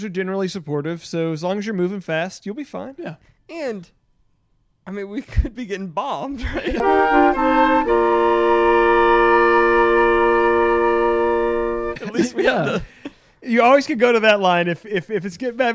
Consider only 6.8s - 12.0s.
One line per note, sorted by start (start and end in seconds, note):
6.80 7.10 D#4
6.80 7.06 G4
6.80 7.31 A#4
6.80 7.34 G5
7.10 7.34 D4
7.10 7.34 F4
7.32 7.84 C4
7.32 7.84 D#4
7.32 7.84 C5
7.32 7.87 A5
7.84 11.94 A#3
7.84 11.94 F4
7.84 11.96 D5
7.84 11.96 A#5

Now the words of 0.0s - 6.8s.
are generally supportive. So as long as you're moving fast, you'll be fine. yeah, and I mean, we could be getting bombed, right?